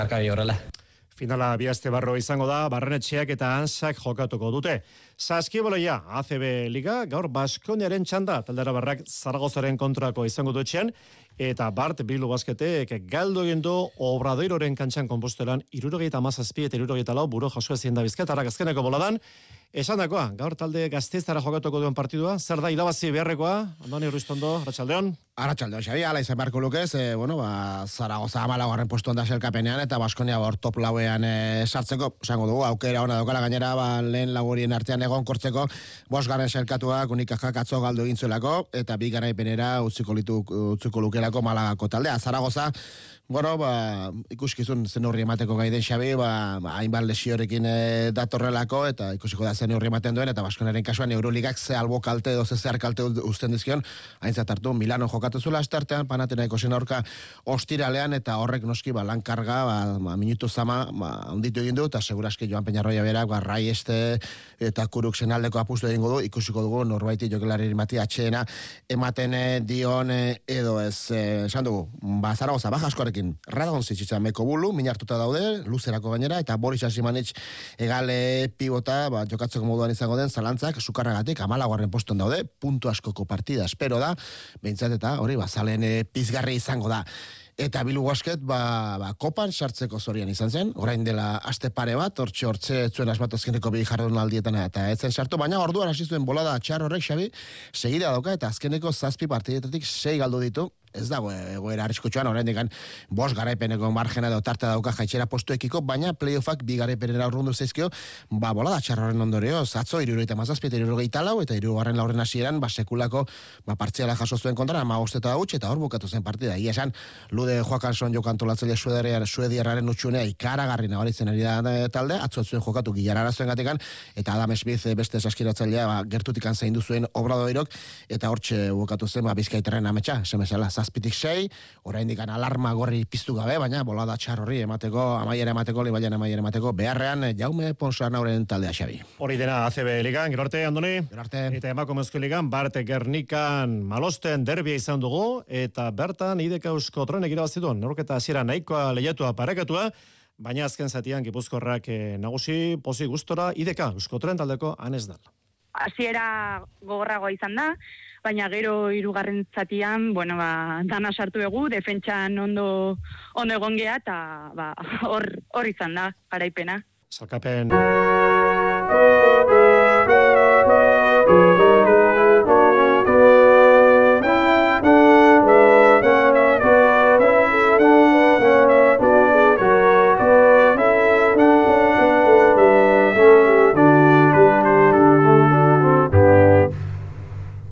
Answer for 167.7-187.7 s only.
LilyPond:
<<
  \new Staff \with { instrumentName = "trumpet" } { \time 4/4 \tempo 4 = 101 cis''2 dis''4 e''4 | fis''8 e''8 dis''4 cis''4 b'4 | cis''4 d''2 g''4 | fis''4 e''4 fis''8 e''8 d''4 |
e''4 fis''4. e''8 d''4 | cis''4 d''4 e''4 fis''4~ | fis''4 e''2 d''4 | b'8 c''8 a'2 g'4 | }
  \new Staff \with { instrumentName = "horn" } { \time 4/4 ais'2 b'2 | cis''4. b'4 ais'8 gis'4 | fis'2. e'4 | a'4 b'4 cis''4 b'4~ |
b'8 a'4 b'8 cis''4 fis'8 gis'8 | ais'4 b'4 a'2 | b'2 a'8 g'8 fis'4 | g'2 fis'4 d'4 | }
  \new Staff \with { instrumentName = "trombone" } { \time 4/4 fis'2. gis'4 | fis'2 gis'8 dis'4 e'8 | d'8 cis'8 b2 e'4 | d'2 cis'4 fis'4 |
e'4 d'4 cis'4 d'4 | fis'2 e'4 d'4~ | d'2 cis'4 d'4~ | d'4. a8 d'8 c'8 b4 | }
  \new Staff \with { instrumentName = "tuba" } { \time 4/4 fis2 b8 ais8 gis4 | ais4 b4 f8 g8 gis4 | ais4 b2 cis'4 | d'4 gis4 ais4 b4 |
cis'4 d'4 ais4 b4 | fis4 b4 cis'4 d'8 cis'8 | b8 a8 g4 a4 d4 | g4 d2 g,4 | }
>>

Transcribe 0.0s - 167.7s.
markabi horrela. Finala biazte barro izango da, barrenetxeak eta ansak jokatuko dute. Saskiboloia, ACB Liga, gaur Baskoniaren txanda, taldera barrak Zaragozaren kontrako izango dutxean, eta Bart Bilu Basketek galdo egin du Obradoiroren kantxan kompostelan, irurogeita mazazpi eta irurogeita lau buru jaso ezin da bizketara gazkeneko boladan, Esan dakoa, gaur talde gazteztara jokatuko duen partidua, zer da irabazi beharrekoa, Andoni Ruistondo, Arratxaldeon? Arratxaldeon, Xabi, ala izan beharko lukez, e, bueno, ba, Zaragoza amala garren postu onda selkapenean, eta Baskonia hor top lauean e, sartzeko, esango dugu, aukera ona daukala gainera, ba, lehen lagurien artean egon kortzeko, bos garren selkatuak unikakak atzo galdu egin zuelako, eta bi garaipenera utziko, litu, utziko lukela Italiako Malagako taldea. Zaragoza, Bueno, ba, ikuskizun zen horri emateko gaiden xabi, ba, ba hainbat lesiorekin e, datorrelako, eta ikusiko da zen horri ematen duen, eta baskonaren kasuan Euroligak ze albo kalte edo ze zehar kalte uzten dizkion, haintzat hartu, Milano jokatu zula estartean, panatina ikosin aurka ostiralean, eta horrek noski, ba, lan karga, ba, ba, minutu zama, ba, onditu egin du, eta seguraski Joan Peñarroia berak, ba, rai este, eta kuruk zenaldeko apustu egingo du, ikusiko dugu, norbaiti jokelari mati atxeena, ematen e, dion, e, edo ez, esan dugu, ba, zaragoza, baja Horrekin, Radon Zitzitza meko bulu, minartuta daude, luzerako gainera, eta Boris Asimanitz egale pibota, ba, jokatzeko moduan izango den, zalantzak, sukarragatik, amalagoaren poston daude, puntu askoko partida, espero da, behintzat eta hori, ba, zalen e, pizgarri izango da. Eta bilu basket, ba, ba, kopan sartzeko zorian izan zen, orain dela aste pare bat, hortxe hortxe zuen asbat azkeneko bi jardun aldietan eta etzen sartu, baina orduan hasi zuen bolada txar horrek, Xabi, segida dauka eta azkeneko zazpi partidetatik sei galdu ditu, ez dago egoera arriskutsuan oraindik bost garaipeneko margena edo tarta dauka jaitsera postuekiko baina playoffak bi garaipenera urrundu zaizkio ba bolada txarroren ondorio zatzo 77 74 eta 3. laurren hasieran ba sekulako ba partziala jaso zuen kontra 15 eta huts eta hor bukatu zen partida ia esan lude joakanson jokantolatzele suederia suediarraren utxunea ikaragarri nabaritzen ari da eh, talde atzo zuen jokatu gilara zuen gatikan eta Adam Smith eh, beste saskiratzailea ba gertutikan zaindu zuen obradoirok eta hortxe bukatu zen ba bizkaitarren ametsa semesala zazpitik sei, orain dikan alarma gorri piztu gabe, baina bolada txar horri emateko, amaiera emateko, libaian amaiera emateko, beharrean jaume ponsoan nauren taldea xabi. Hori dena ACB ligan, gero arte, Andoni? Gero arte. Eta emako mezko ligan, Barte Gernikan malosten derbia izan dugu, eta bertan ideka eusko trenek irabazitun, norketa hasiera nahikoa lehiatua parekatua, baina azken zatian gipuzkorrak eh, nagusi, pozi gustora, ideka eusko tren taldeko anez dal. Hasiera gogorragoa izan da, baina gero hirugarren zatian, bueno, ba, dana sartu egu, defentsan ondo, ondo egon geha, eta ba, hor, hor izan da, garaipena. Zalkapen